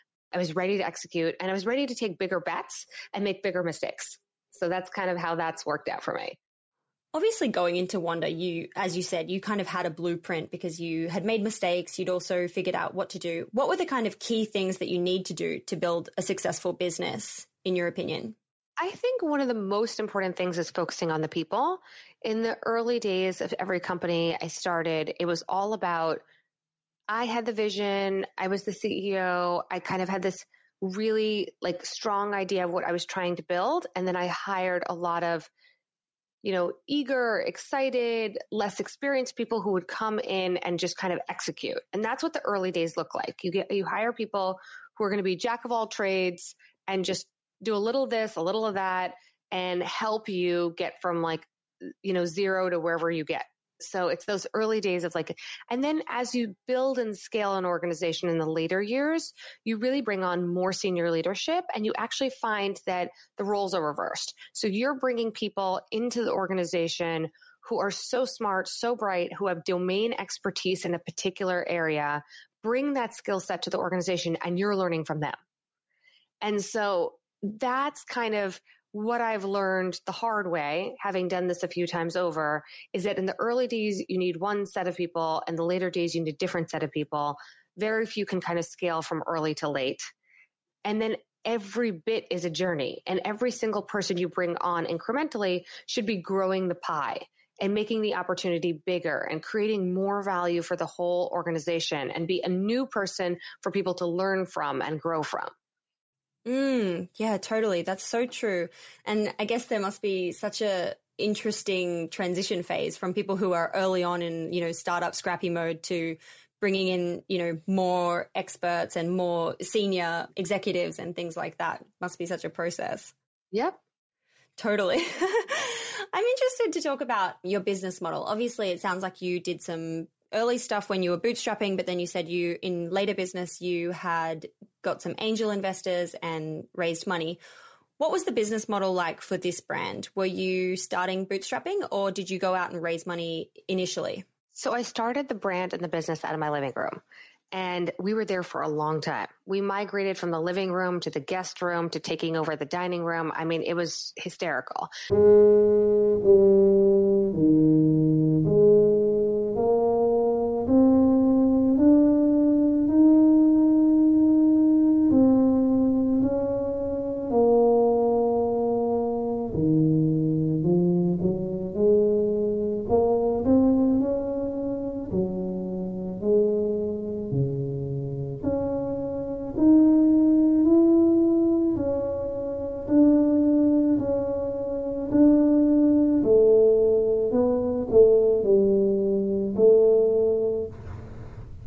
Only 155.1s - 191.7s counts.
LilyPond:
\new Staff \with { instrumentName = "tuba" } { \time 4/4 \tempo 4 = 54 gis4 g4 dis4 gis4 | ais4 c'4 d'4 dis'4~ | dis'4 c'4 cis'4 ais4~ | ais4 dis4 f8 fis8 gis4 |
ais8 c'8 cis'4 fis4 gis4 | cis4 cis'4 dis'4 e'4 | cis'4 d'4 cis'4 d'4 | a4 b8 a8 g4 a4 | }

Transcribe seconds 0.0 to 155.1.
I was ready to execute and I was ready to take bigger bets and make bigger mistakes. So that's kind of how that's worked out for me. Obviously, going into Wander, you, as you said, you kind of had a blueprint because you had made mistakes. You'd also figured out what to do. What were the kind of key things that you need to do to build a successful business, in your opinion? I think one of the most important things is focusing on the people. In the early days of every company I started, it was all about I had the vision, I was the CEO, I kind of had this really like strong idea of what I was trying to build and then I hired a lot of you know, eager, excited, less experienced people who would come in and just kind of execute. And that's what the early days look like. You get you hire people who are going to be jack of all trades and just do a little of this, a little of that, and help you get from like, you know, zero to wherever you get. So it's those early days of like, and then as you build and scale an organization in the later years, you really bring on more senior leadership and you actually find that the roles are reversed. So you're bringing people into the organization who are so smart, so bright, who have domain expertise in a particular area, bring that skill set to the organization and you're learning from them. And so that's kind of what I've learned the hard way, having done this a few times over, is that in the early days, you need one set of people, and the later days, you need a different set of people. Very few can kind of scale from early to late. And then every bit is a journey, and every single person you bring on incrementally should be growing the pie and making the opportunity bigger and creating more value for the whole organization and be a new person for people to learn from and grow from. Mm, yeah, totally. That's so true. And I guess there must be such a interesting transition phase from people who are early on in, you know, startup scrappy mode to bringing in, you know, more experts and more senior executives and things like that. Must be such a process. Yep. Totally. I'm interested to talk about your business model. Obviously, it sounds like you did some early stuff when you were bootstrapping, but then you said you, in later business, you had got some angel investors and raised money. What was the business model like for this brand? Were you starting bootstrapping or did you go out and raise money initially? So I started the brand and the business out of my living room. And we were there for a long time. We migrated from the living room to the guest room to taking over the dining room. I mean, it was hysterical.